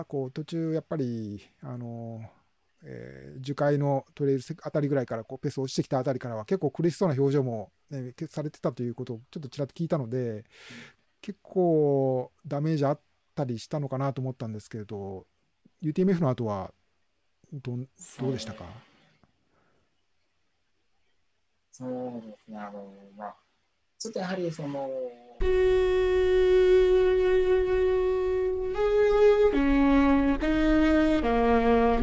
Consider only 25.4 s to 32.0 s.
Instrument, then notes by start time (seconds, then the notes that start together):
viola
25.41 F#4
28.74 G#4
29.53 C#4
30.41 D#4
31.23 A#3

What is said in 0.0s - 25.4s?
こう途中やっぱり、あの、えー、樹海のトレイルあたりぐらいからこうペース落ちてきたあたりからは結構苦しそうな表情も、ね、されてたということをちょっとちらっと聞いたので、結構ダメージあったりしたのかなと思ったんですけれど、UTMF の後は どんどうでしたか？そうですね、あの、まあ、ちょっとやはりその、